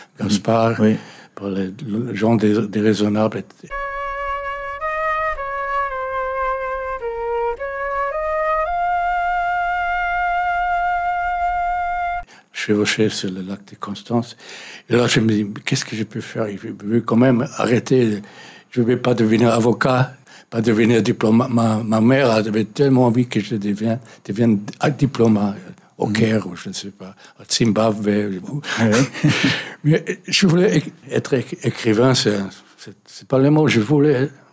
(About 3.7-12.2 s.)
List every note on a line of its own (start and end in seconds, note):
3.70 4.80 C#5
4.80 5.35 D#5
5.36 5.89 C#5
5.89 6.99 C5
7.00 7.55 A#4
7.58 8.11 C#5
8.11 8.65 D#5
8.65 12.23 F5